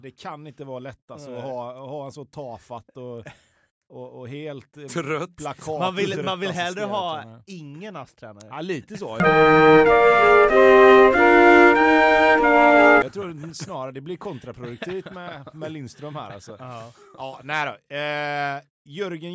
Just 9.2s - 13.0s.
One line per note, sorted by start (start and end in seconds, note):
9.20 9.86 D#3
9.20 10.17 A#4
9.20 9.83 D#5
9.20 9.85 G5
9.85 10.49 A#3
9.85 10.51 D5
9.85 10.48 F5
10.18 10.49 G#4
10.48 11.12 C4
10.48 11.12 G4
10.48 11.16 C5
10.48 11.12 D#5
11.12 11.75 D4
11.12 11.76 F4
11.12 12.73 A#4
11.12 11.75 F5
11.75 12.38 D#4
11.75 12.39 D#4
11.75 12.38 G5
12.38 13.01 A#3
12.38 13.02 D4
12.38 13.02 F5
12.73 13.02 G#4